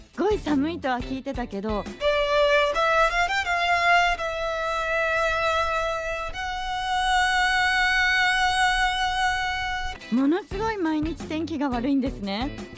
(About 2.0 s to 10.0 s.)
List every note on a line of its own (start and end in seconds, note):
2.00 2.72 D5
2.75 3.10 E5
3.10 3.27 F5
3.27 3.45 G5
3.45 4.17 F5
4.18 6.32 E5
6.32 9.94 F#5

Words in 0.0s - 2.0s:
ごい寒いとは聞いてたけど